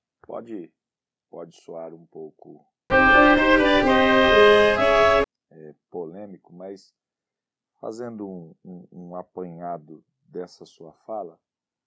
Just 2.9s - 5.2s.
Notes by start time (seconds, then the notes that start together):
2.90 C4 D#4 G4 C5
3.11 D4 F4
3.36 D#4 G4 C5
3.58 D4 B4 D5
3.82 C4 C5 D#5
4.30 G#3 G#4
4.75 C#4 C#5 E5